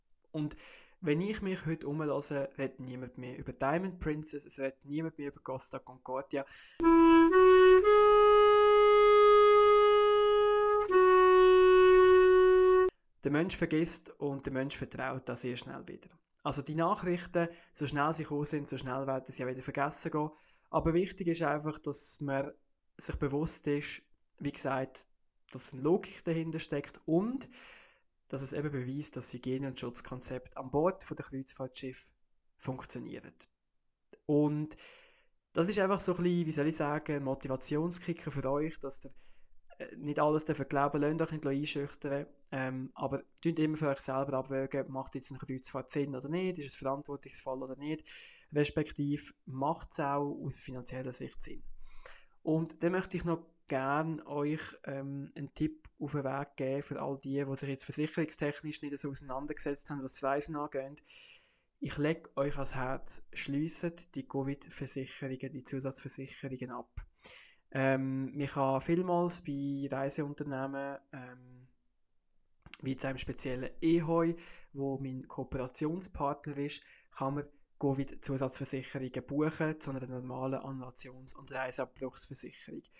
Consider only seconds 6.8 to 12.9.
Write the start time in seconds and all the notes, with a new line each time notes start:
6.80 E4
7.29 F#4
7.81 G#4
10.89 F#4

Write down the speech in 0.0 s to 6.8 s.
Und wenn ich mich heute umlasse, redet niemand mehr über Diamond Princess, es redet niemand mehr über Costa Concordia.